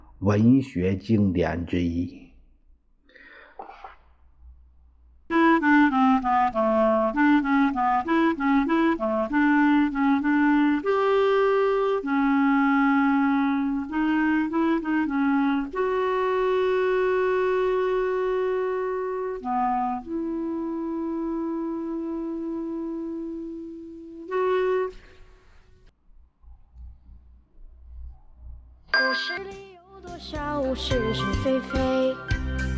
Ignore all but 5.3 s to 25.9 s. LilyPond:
\new Staff \with { instrumentName = "clarinet" } { \time 4/4 \tempo 4 = 98 e'8 d'8 c'8 b8 a4 d'8 cis'8 | b8 e'8 cis'8 e'8 a8 d'4 cis'8 | d'4 g'2 cis'4~ | cis'2 dis'4 e'8 dis'8 |
cis'4 fis'2.~ | fis'2. b4 | e'1~ | e'2. fis'4 | }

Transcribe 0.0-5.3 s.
文学经典之一。